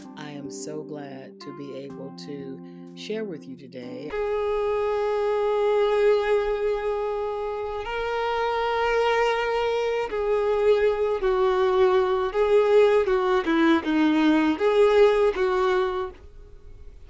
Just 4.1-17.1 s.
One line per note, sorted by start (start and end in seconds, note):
4.10 7.84 G#4
7.84 10.09 A#4
10.09 11.21 G#4
11.21 12.32 F#4
12.32 13.06 G#4
13.06 13.44 F#4
13.45 13.83 E4
13.83 14.58 D#4
14.58 15.33 G#4
15.35 16.10 F#4